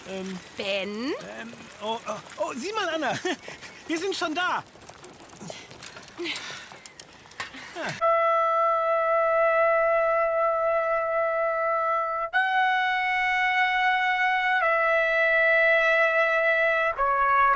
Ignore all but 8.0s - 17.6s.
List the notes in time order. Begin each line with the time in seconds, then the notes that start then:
8.00 E5
12.33 F#5
14.61 E5
16.97 C#5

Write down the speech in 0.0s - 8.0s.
Ben? ähm, oh, oh, oh, sieh mal, Anna. Wir sind schon da.